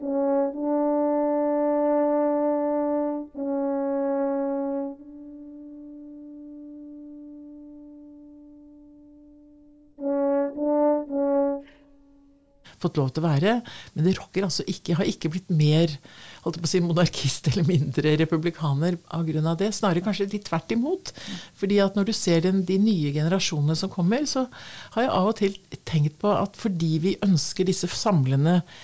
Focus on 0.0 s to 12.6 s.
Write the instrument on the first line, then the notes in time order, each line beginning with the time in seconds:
horn
0.00 C#4
0.52 D4
3.34 C#4
4.98 D4
9.98 C#4
10.55 D4
11.07 C#4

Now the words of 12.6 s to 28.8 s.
fått lov til å være. Men det rokker altså ikke. Jeg har ikke blitt mer holdt på å si, monarkist eller mindre republikaner av grunn av det. Snarere kanskje litt tvert imot. Fordi at når du ser den, de nye generasjonene som kommer, så har jeg av og til tenkt på at fordi vi ønsker disse samlende